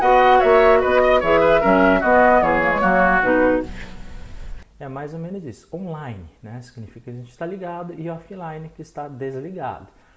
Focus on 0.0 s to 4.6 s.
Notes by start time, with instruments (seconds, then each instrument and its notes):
0.00 bassoon B3, clarinet F#4, oboe D#5, flute F#5
0.38 bassoon A#3, oboe C#5, flute E5
0.80 bassoon B3, oboe B4, flute D#5
1.03 oboe D#5
1.20 bassoon E3, clarinet G#4, oboe C#5, flute E5
1.40 oboe B4
1.60 bassoon F#3, clarinet C#4, oboe A#4
1.99 clarinet B3, bassoon B3, oboe F#4, flute D#5
2.41 bassoon E3, oboe G#4, flute C#5
2.62 clarinet A#3
2.70 clarinet G#3
2.81 bassoon F#3, clarinet A#3, oboe F#4
3.22 bassoon B2, clarinet D#4, flute B4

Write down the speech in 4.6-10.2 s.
É mais ou menos isso. Online, né? Significa que a gente está ligado e offline que está desligado,